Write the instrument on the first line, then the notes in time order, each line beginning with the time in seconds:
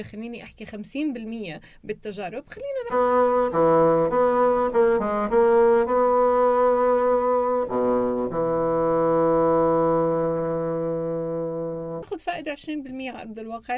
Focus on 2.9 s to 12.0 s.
bassoon
2.90 B3
3.52 E3
4.09 B3
4.73 A#3
4.99 G#3
5.29 A#3
5.86 B3
7.68 B2
8.30 E3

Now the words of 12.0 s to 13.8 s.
ناخذ فائدة 20% على أرض الواقع